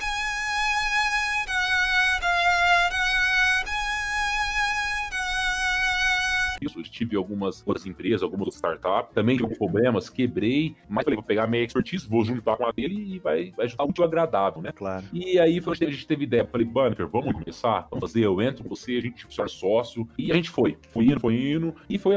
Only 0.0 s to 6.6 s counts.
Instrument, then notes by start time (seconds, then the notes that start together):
violin
0.00 G#5
1.46 F#5
2.22 F5
2.90 F#5
3.66 G#5
5.11 F#5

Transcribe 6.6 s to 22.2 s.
disso. Eu tive algumas outras empresas, algumas outras startups, também tive problemas, quebrei, mas falei, vou pegar minha expertise, vou juntar com a dele e vai, vai juntar útil agradável, né? Claro. E aí foi, a gente teve ideia, falei, Bunker, vamos começar, vamos fazer, eu entro você, a gente ser sócio, e a gente foi, foi indo, foi indo, e foi